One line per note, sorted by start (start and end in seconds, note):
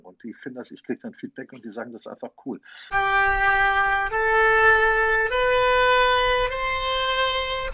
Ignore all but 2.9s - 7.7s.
2.91 4.11 G4
4.11 5.30 A4
5.30 6.50 B4
6.50 7.70 C5